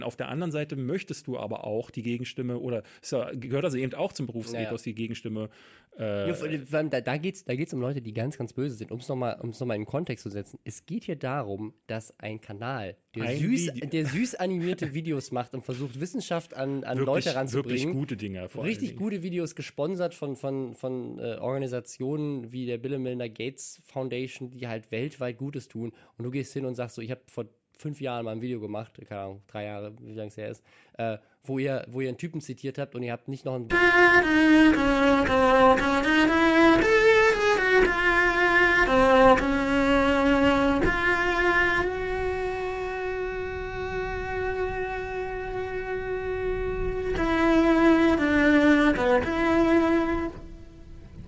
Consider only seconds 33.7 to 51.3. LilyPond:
\new Staff \with { instrumentName = "cello" } { \time 4/4 \tempo 4 = 116 f'4 dis'4 cis'4 c'4 | cis'8 dis'8 e'4 a'4 gis'8 fis'8 | f'2 c'4 cis'4~ | cis'4.~ cis'16 f'2 fis'16~ |
fis'1~ | fis'1~ | fis'2 e'2 | d'4. b8 e'2 | }